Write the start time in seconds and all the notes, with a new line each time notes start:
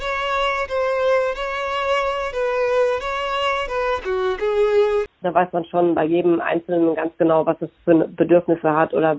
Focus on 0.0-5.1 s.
0.00 C#5
0.68 C5
1.35 C#5
2.32 B4
3.00 C#5
3.67 B4
4.04 F#4
4.39 G#4